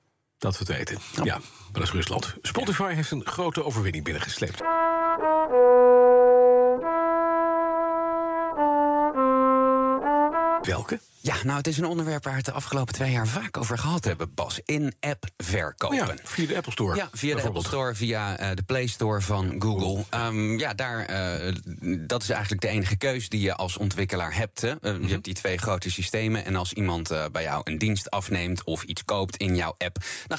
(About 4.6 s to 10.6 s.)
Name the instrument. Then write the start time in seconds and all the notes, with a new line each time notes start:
trombone
4.60 E4
5.19 D#4
5.49 B3
6.81 E4
8.55 D4
9.13 C4
10.03 D4
10.31 E4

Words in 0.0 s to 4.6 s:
Dat we het weten. Ja, maar dat is Rusland. Spotify heeft een grote overwinning binnengesleept.